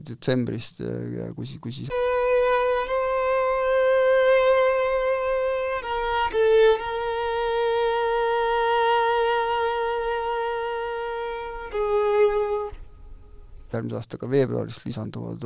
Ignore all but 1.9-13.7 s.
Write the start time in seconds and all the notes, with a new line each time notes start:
1.90 B4
2.87 C5
5.82 A#4
6.32 A4
6.79 A#4
11.71 G#4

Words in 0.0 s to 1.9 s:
detsembrist ja kui siis, kui siis